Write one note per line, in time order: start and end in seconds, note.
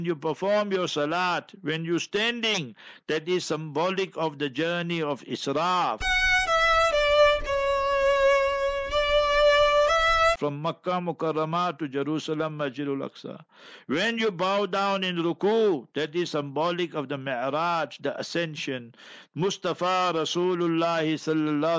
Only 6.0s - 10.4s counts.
6.01 6.46 F#5
6.46 6.92 E5
6.92 7.40 D5
7.45 8.90 C#5
8.90 9.87 D5
9.87 10.36 E5